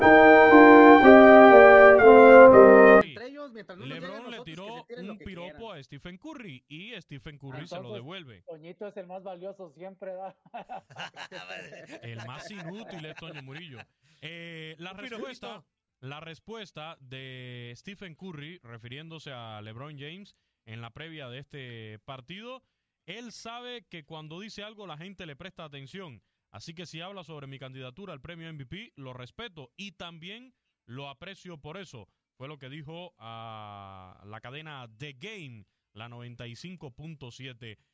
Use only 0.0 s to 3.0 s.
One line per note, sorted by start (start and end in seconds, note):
0.00 0.49 D#4
0.00 1.01 A#4
0.00 1.97 G5
0.49 0.99 D4
0.49 0.99 F4
1.02 1.50 C4
1.02 2.02 G4
1.02 1.51 D#5
1.50 1.99 A#3
1.50 2.01 D5
1.97 2.49 A3
1.97 3.01 C4
1.97 2.48 F5
2.04 2.53 C5
2.52 3.01 G3
2.52 3.01 A#4
2.52 3.01 D#5